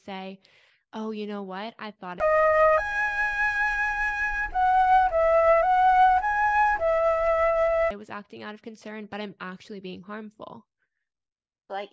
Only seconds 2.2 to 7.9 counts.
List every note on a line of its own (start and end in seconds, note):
2.20 2.77 D#5
2.77 4.49 G#5
4.52 5.09 F#5
5.10 5.62 E5
5.62 6.19 F#5
6.21 6.78 G#5
6.78 7.91 E5